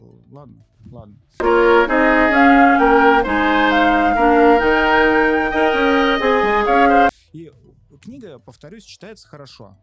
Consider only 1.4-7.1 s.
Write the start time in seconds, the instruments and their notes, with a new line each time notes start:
1.40 bassoon A#3, clarinet F4, oboe A#4, flute C#5
1.86 bassoon C4, clarinet D#4, oboe G#4, flute D#5
2.29 bassoon C#4, clarinet C#4, flute F5
2.78 bassoon A#3, oboe A#4, flute G5
3.23 bassoon G#3, clarinet D#4, oboe C5, flute G#5
3.70 flute F5
4.15 bassoon A#3, clarinet D4, oboe A#4
4.58 bassoon D#3, clarinet D#4, flute G5
5.51 bassoon D#4, clarinet A#4, oboe D#5
5.73 bassoon C#4
6.19 bassoon C4, clarinet G#4, flute G#5
6.42 bassoon G#3
6.65 bassoon C#4, oboe C#5, flute F5
6.89 oboe C5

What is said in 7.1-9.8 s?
И книга, повторюсь, читается хорошо.